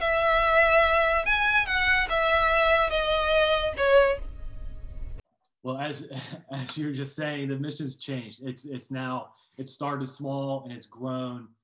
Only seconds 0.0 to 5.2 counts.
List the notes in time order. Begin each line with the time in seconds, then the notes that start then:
0.00 E5
1.25 G#5
1.66 F#5
2.09 E5
2.90 D#5
3.77 C#5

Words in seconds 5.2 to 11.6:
Well, as as you were just saying, the mission's changed. It's it's now it started small and it's grown